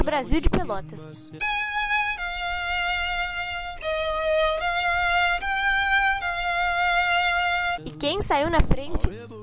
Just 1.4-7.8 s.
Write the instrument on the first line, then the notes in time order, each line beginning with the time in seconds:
violin
1.40 G#5
2.17 F5
3.82 D#5
4.60 F5
5.40 G5
6.20 F5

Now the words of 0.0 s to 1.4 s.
Brasil de Pelotas.